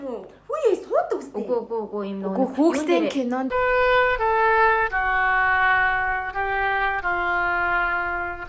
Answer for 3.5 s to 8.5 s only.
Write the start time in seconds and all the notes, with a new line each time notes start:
3.50 B4
4.18 A4
4.91 F#4
6.33 G4
7.02 F4